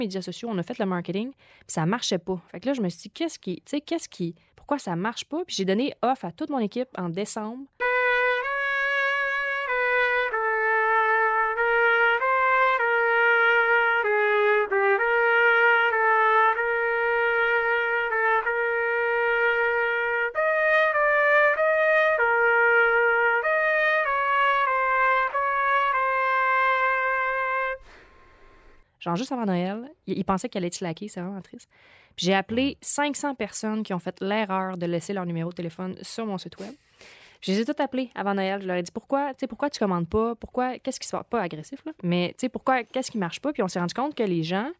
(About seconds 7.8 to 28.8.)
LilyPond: \new Staff \with { instrumentName = "trumpet" } { \time 4/4 \tempo 4 = 96 b'4 cis''2 b'4 | a'2 ais'4 c''4 | ais'2 gis'4 g'8 ais'8~ | ais'4 a'4 ais'2~ |
ais'8 a'8 ais'2. | dis''4 d''4 dis''4 ais'4~ | ais'4 dis''4 cis''4 c''4 | cis''4 c''2. | }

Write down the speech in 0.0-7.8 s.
médias sociaux, on a fait le marketing, puis ça marchait pas. Fait que là, je me suis dit, qu'est-ce qui, tu sais, qu'est-ce qui, pourquoi ça marche pas? Puis j'ai donné off à toute mon équipe en décembre,